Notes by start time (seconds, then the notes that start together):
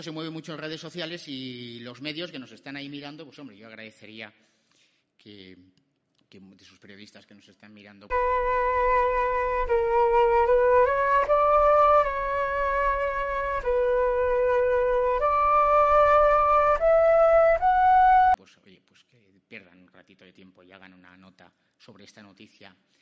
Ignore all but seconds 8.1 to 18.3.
8.10 B4
9.67 A#4
10.46 B4
10.85 C#5
11.27 D5
12.04 C#5
13.63 B4
15.20 D5
16.79 E5
17.59 F#5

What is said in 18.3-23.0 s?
pues oye, pues que pierdan un ratito de tiempo y hagan una nota sobre esta noticia